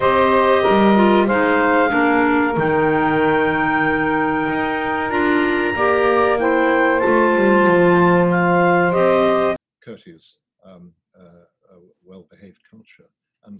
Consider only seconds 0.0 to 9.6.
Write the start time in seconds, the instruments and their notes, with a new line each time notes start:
0.00 double bass C4, clarinet G4 D#5, saxophone C5
0.62 double bass G3, saxophone A#4
0.95 clarinet F4
1.26 double bass G#3, clarinet D#4 F5, saxophone C5
1.88 double bass A#3, clarinet D4, saxophone A#4
2.57 double bass D#3, clarinet D#4 G5
4.49 double bass D#4
5.10 double bass D4, clarinet F4 A#5
5.75 double bass A#3, clarinet G4, saxophone D5
6.38 clarinet E4 G5, saxophone C5
6.99 clarinet F4 A5
7.05 double bass A3
7.35 double bass G3
7.66 double bass F3
8.31 clarinet F5
8.91 double bass C4, clarinet G4 D#5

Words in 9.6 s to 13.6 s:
courteous, um, uh, well-behaved culture. And